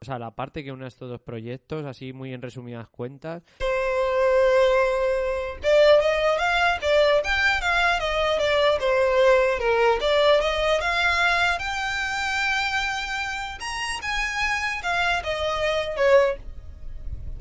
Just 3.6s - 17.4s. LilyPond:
\new Staff \with { instrumentName = "violin" } { \time 4/4 \tempo 4 = 150 c''1~ | c''4 d''4 dis''4 f''4 | d''4 g''4 f''4 dis''4 | d''4 c''2 ais'4 |
d''4 dis''4 f''2 | g''1~ | g''4 ais''4 gis''2 | f''4 dis''2 cis''4 | }